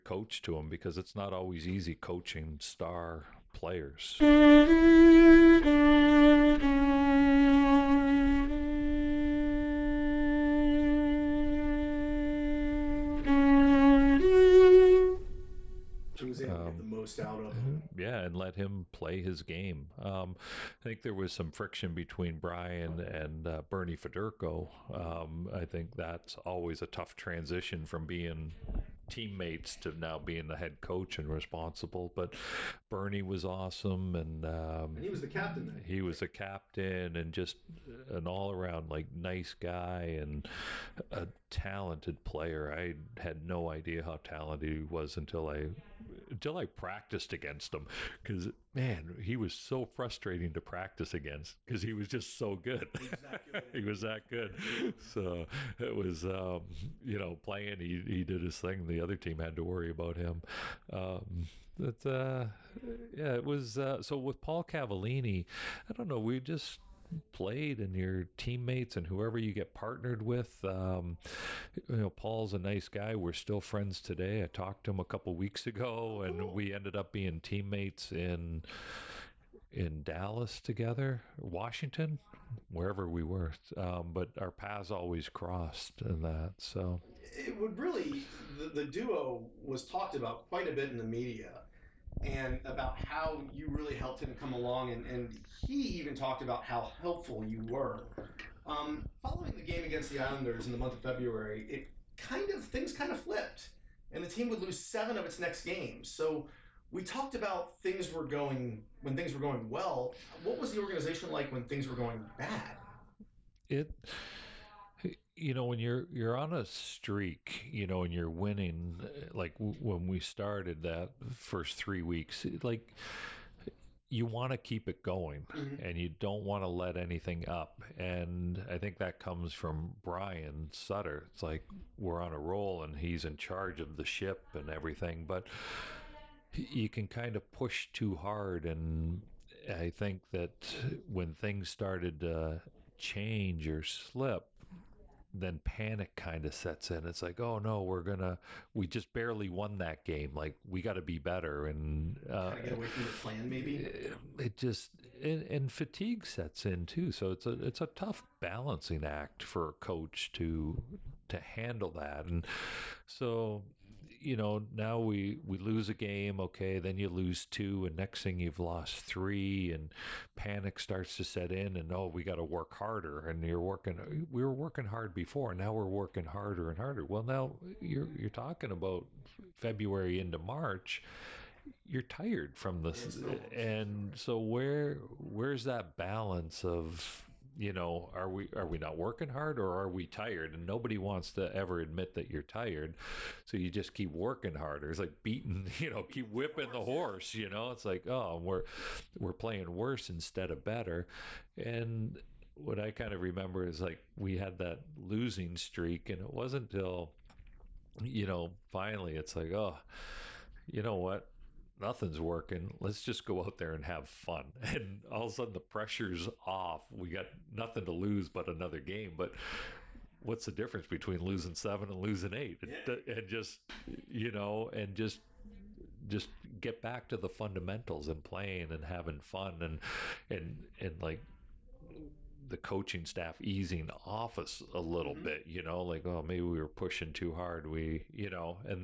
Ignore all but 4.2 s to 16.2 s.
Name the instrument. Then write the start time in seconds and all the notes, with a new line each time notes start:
viola
4.20 D4
4.66 E4
5.64 D4
6.60 C#4
8.47 D4
13.25 C#4
14.20 F#4